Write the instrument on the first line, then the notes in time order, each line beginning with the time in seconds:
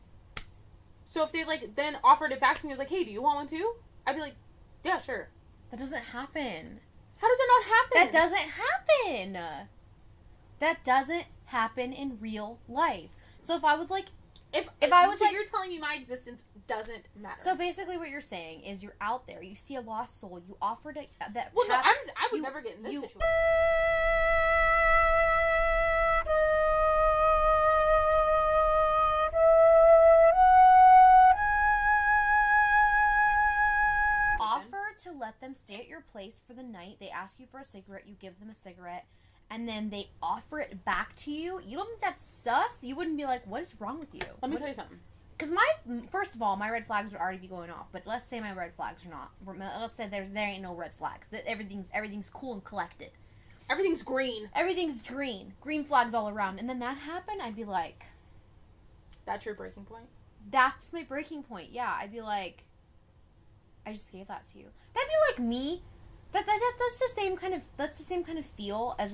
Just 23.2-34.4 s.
flute
23.20 E5
26.25 D#5
29.32 E5
30.31 F#5
31.33 G#5